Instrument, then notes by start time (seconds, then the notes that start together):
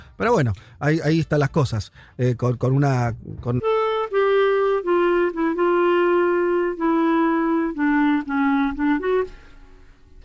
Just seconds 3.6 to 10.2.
clarinet
3.60 A4
4.11 G4
4.83 F4
5.33 E4
5.55 F4
6.76 E4
7.74 D4
8.25 C#4
8.75 D4
8.99 F#4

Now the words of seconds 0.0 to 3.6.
Pero bueno, ahí, ahí están las cosas. Eh, con, con una.